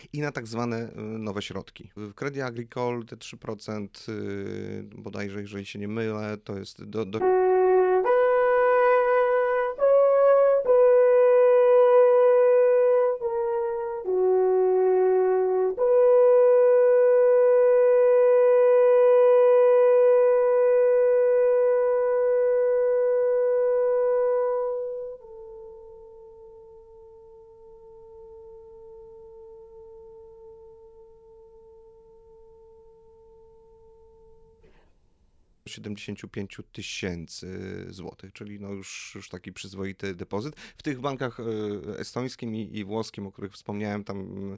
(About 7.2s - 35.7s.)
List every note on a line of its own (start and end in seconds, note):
7.20 8.04 F#4
8.04 9.76 B4
9.78 10.64 C#5
10.65 13.20 B4
13.20 14.04 A#4
14.04 15.76 F#4
15.77 25.20 B4
25.20 34.63 A4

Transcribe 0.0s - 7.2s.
i na tak zwane y, nowe środki. W Credit Agricole te 3%, y, bodajże jeżeli się nie mylę, to jest do, do